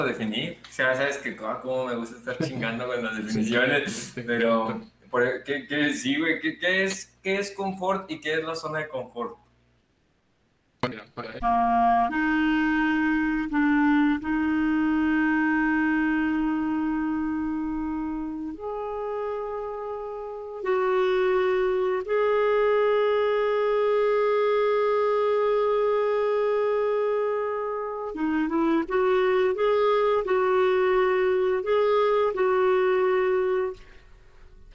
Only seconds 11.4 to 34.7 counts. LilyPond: \new Staff \with { instrumentName = "clarinet" } { \time 4/4 \tempo 4 = 86 ais4 dis'2 d'4 | dis'1~ | dis'2~ dis'16 gis'4.~ gis'16~ | gis'4~ gis'16 fis'2 gis'8.~ |
gis'1~ | gis'1 | dis'8 e'8 fis'4 gis'4 fis'4~ | fis'4 gis'4 fis'2 | }